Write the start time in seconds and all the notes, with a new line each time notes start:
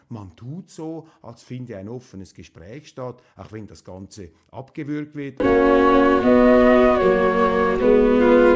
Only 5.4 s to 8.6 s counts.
5.40 A#3 C#4 F#4 C#5
6.22 B3 D#5
6.97 F#3 A#3 C#5
7.79 G#3 B3 B4
8.18 F4